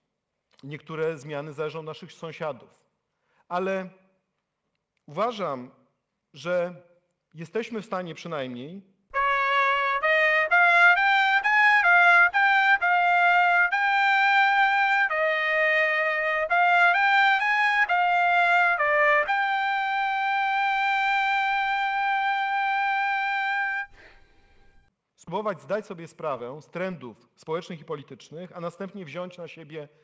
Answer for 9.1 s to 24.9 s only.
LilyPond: \new Staff \with { instrumentName = "trumpet" } { \time 4/4 \tempo 4 = 130 cis''2 dis''4 f''4 | g''4 gis''4 f''4 g''4 | f''2 g''2~ | g''4 dis''2. |
f''4 g''4 gis''4 f''4~ | f''4 d''4 g''2~ | g''1~ | g''1 | }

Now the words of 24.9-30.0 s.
spróbować zdać sobie sprawę z trendów społecznych i politycznych, a następnie wziąć na siebie